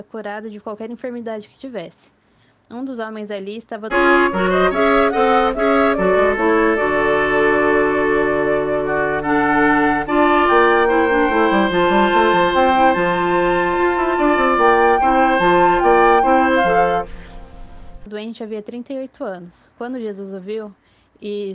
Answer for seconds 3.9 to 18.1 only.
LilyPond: <<
  \new Staff \with { instrumentName = "flute" } { \time 4/4 \tempo 4 = 146 cis''4. dis''8 e''4 fis''4 | e''4 d''4 cis''4 d''4~ | d''1~ | d''4 fis''2 a''4 |
g''2. a''4~ | a''4 g''4 a''2~ | a''2 g''2 | a''4 g''4.~ g''16 f''4~ f''16 | }
  \new Staff \with { instrumentName = "oboe" } { \time 4/4 gis'4 ais'8 c''8 cis''4 dis''4 | cis''4 a'2.~ | a'1 | fis'4 a'2 d''4~ |
d''4 c''2.~ | c''1~ | c''4 d''2 c''4~ | c''4 d''4 c''2 | }
  \new Staff \with { instrumentName = "clarinet" } { \time 4/4 f'4 fis'4 gis'4 a'4 | gis'4 fis'4 e'4 fis'4~ | fis'1~ | fis'4 d'2 f'4~ |
f'4 e'8 d'8 e'4 f'4~ | f'4. e'8 f'2~ | f'2. e'4 | f'2 e'4 a'4 | }
  \new Staff \with { instrumentName = "bassoon" } { \time 4/4 cis'4 fis4 cis'4 c'4 | cis'4 fis8 gis8 a4 d4~ | d1~ | d2. d'4 |
ais2 a8 g8 f8 g8 | a8 f8 c'4 f2 | f'8 e'8 d'8 c'8 ais4 c'4 | f4 ais4 c'4 f4 | }
>>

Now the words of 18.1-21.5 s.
doente havia 38 anos. Quando Jesus o viu e